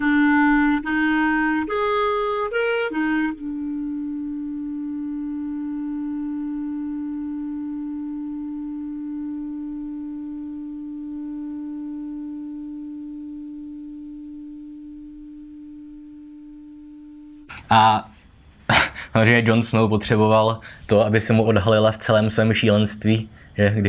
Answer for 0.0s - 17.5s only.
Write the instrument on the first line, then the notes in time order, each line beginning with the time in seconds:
clarinet
0.00 D4
0.83 D#4
1.67 G#4
2.51 A#4
2.90 D#4
3.34 D4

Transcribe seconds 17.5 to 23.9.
A že Jon Snow potřeboval to, aby se mu odhalila v celém svém šílenství, že kdy